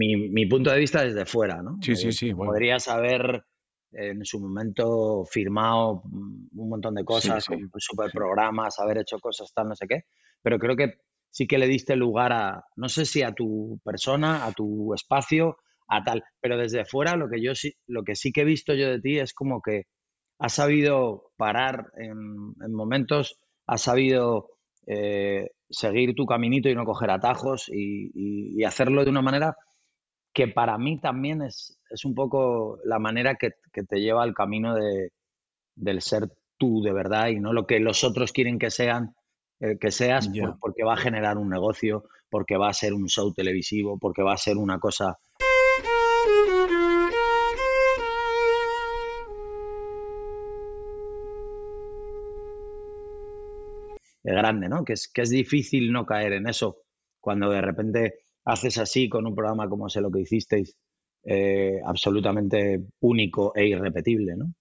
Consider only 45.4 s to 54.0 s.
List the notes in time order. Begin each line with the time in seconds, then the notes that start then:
45.40 C5
45.84 A#4
46.26 G#4
46.47 F#4
46.69 F4
47.11 A#4
47.57 C5
47.97 A#4
49.26 G#4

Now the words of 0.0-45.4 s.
mi, punto de vista desde fuera, ¿no? Sí, sí, sí. Podrías haber en su momento firmado un montón de cosas, sí, super programas, haber hecho cosas tal, no sé qué, pero creo que sí que le diste lugar a, no sé si a tu persona, a tu espacio, a tal, pero desde fuera lo que yo sí, lo que sí que he visto yo de ti es como que has sabido parar en, en momentos, has sabido eh, seguir tu caminito y no coger atajos y, hacerlo de una manera que para mí también es, es un poco la manera que, te lleva al camino de, del ser tú de verdad y no lo que los otros quieren que sean eh, que seas porque va a generar un negocio, porque va a ser un show televisivo, porque va a ser una cosa